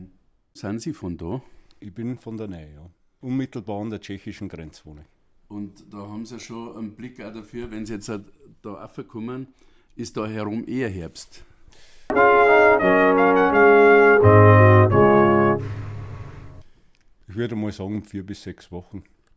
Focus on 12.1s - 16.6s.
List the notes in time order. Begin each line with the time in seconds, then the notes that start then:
12.10 C#4 F4 G#4 F5
12.47 D#4
12.78 F#3 C#4 A#4 D#5
13.17 F5
13.35 F#5
13.50 G#3 G#4 F5
14.22 G#2 C4 D#5
14.56 F#4
14.90 C#3 G#3 F4 C#5